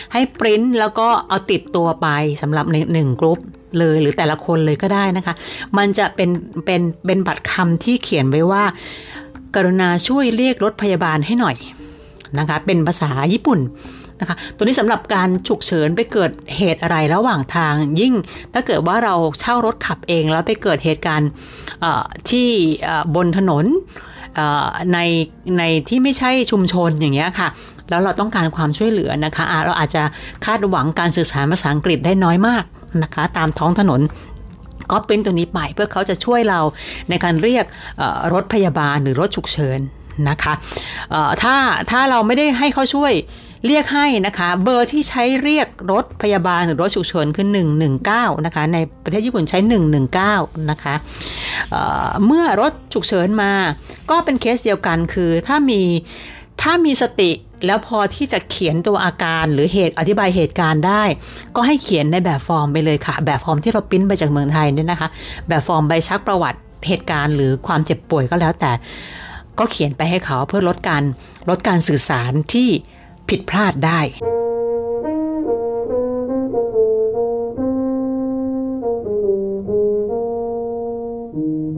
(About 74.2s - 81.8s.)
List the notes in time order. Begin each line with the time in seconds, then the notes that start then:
74.21 A#3
75.03 D#4
75.46 A#3
75.88 B3
76.28 C4
76.53 A#3
76.71 A3
77.13 A#3
77.56 C4
78.82 A#3
79.03 G#3
79.22 G3
79.66 G#3
80.08 A#3
81.33 D#3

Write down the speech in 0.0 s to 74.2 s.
ให้ปริ้นแล้วก็เอาติดตัวไปสำหรับในหนึ่งกลุ่มเลยหรือแต่ละคนเลยก็ได้นะคะมันจะเป็นเป็นเป็นบัตรคำที่เขียนไว้ว่ากรุณาช่วยเรียกรถพยาบาลให้หน่อยนะคะ เป็นภาษาญี่ปุ่นนะคะ ตัวนี้สำหรับการฉุกเฉินไปเกิดเหตุอะไรระหว่างทาง ยิ่งถ้าเกิดว่าเราเช่ารถขับเองแล้วไปเกิดเหตุการณ์ที่บนถนนในในที่ไม่ใช่ชุมชนอย่างเงี้ยค่ะแล้วเราต้องการความช่วยเหลือนะคะะเราอาจจะคาดหวังการสื่อสารภาษาอังกฤษได้น้อยมากนะคะ ตามท้องถนนก็เป็นตัวนี้ไปเพื่อเขาจะช่วยเราในการเรียกรถพยาบาลหรือรถฉุกเฉินนะคะถ้าถ้าเราไม่ได้ให้เขาช่วยเรียกให้นะคะ เบอร์ที่ใช้เรียกรถพยาบาลหรือรถฉุกเฉินคือ 119 นะคะ ในประเทศญี่ปุ่นใช้ 119 นะคะ เเมื่อรถฉุกเฉินมาก็เป็นเคสเดียวกันคือถ้ามีถ้ามีสติแล้วพอที่จะเขียนตัวอาการหรือเหตุอธิบายเหตุการณ์ได้ก็ให้เขียนในแบบฟอร์มไปเลยค่ะ แบบฟอร์มที่เราปิ้นไปจากเมืองไทยเนี่ยนะคะแบบฟอร์มใบซักประวัติเหตุการณ์หรือความเจ็บป่วยก็แล้วแต่ก็เขียนไปให้เขาเพื่อลดการลดการสื่อสารที่ผิดพลาดได้